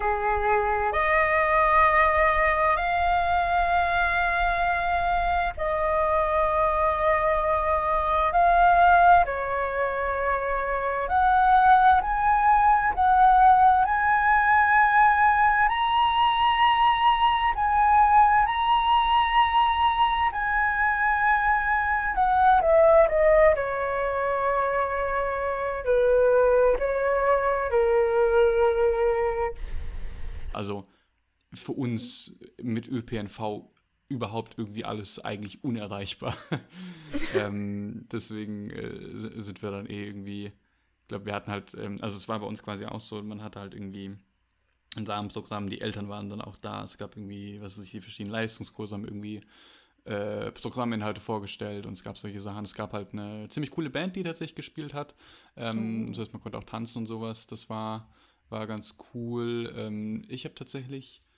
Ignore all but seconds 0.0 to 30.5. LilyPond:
\new Staff \with { instrumentName = "flute" } { \time 4/4 \tempo 4 = 65 gis'4 dis''2 f''4~ | f''2 dis''2~ | dis''4 f''4 cis''2 | fis''4 gis''4 fis''4 gis''4~ |
gis''4 ais''2 gis''4 | ais''2 gis''2 | fis''8 e''8 dis''8 cis''2~ cis''8 | b'4 cis''4 ais'2 | }